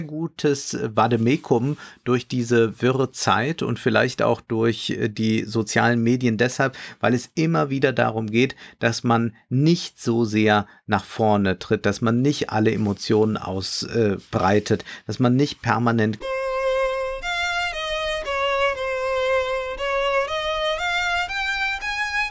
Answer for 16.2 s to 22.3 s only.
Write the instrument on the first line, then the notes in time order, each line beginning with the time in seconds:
violin
16.21 C5
17.22 F5
17.72 D#5
18.25 C#5
18.75 C5
19.77 C#5
20.27 D#5
20.78 F5
21.28 G5
21.81 G#5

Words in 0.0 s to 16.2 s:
gutes Vademekum durch diese wirre Zeit und vielleicht auch durch äh, die sozialen Medien deshalb, weil es immer wieder darum geht, dass man nicht so sehr nach vorne tritt, dass man nicht alle Emotionen ausbreitet, dass man nicht permanent